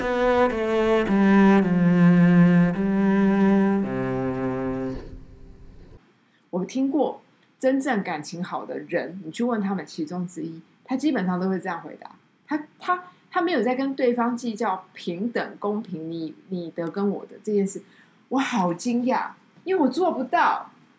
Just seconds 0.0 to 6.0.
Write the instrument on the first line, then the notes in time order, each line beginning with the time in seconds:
cello
0.00 B3
0.50 A3
1.08 G3
1.63 F3
2.74 G3
3.83 C3